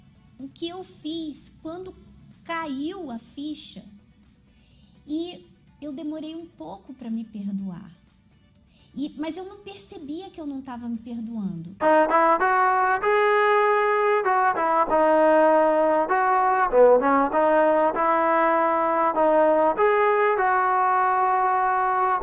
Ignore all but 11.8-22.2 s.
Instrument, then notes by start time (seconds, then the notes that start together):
trombone
11.81 D#4
12.09 E4
12.40 F#4
13.01 G#4
14.24 F#4
14.56 E4
14.89 D#4
16.09 F#4
16.70 B3
17.00 C#4
17.32 D#4
17.94 E4
19.15 D#4
19.77 G#4
20.37 F#4